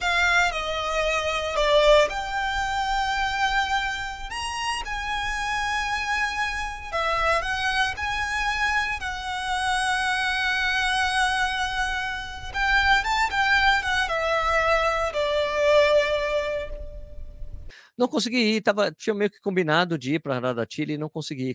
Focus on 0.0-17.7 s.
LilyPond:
\new Staff \with { instrumentName = "violin" } { \time 4/4 \tempo 4 = 115 f''4 dis''2 d''4 | g''1~ | g''16 ais''4 gis''2~ gis''8.~ | gis''4~ gis''16 e''4 fis''4 gis''8.~ |
gis''4~ gis''16 fis''2~ fis''8.~ | fis''1 | g''4 a''8 g''4 fis''8 e''4~ | e''4 d''2. | }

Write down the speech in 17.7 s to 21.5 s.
Não consegui ir, tava, tinha meio que combinado de ir para Radatili e não consegui,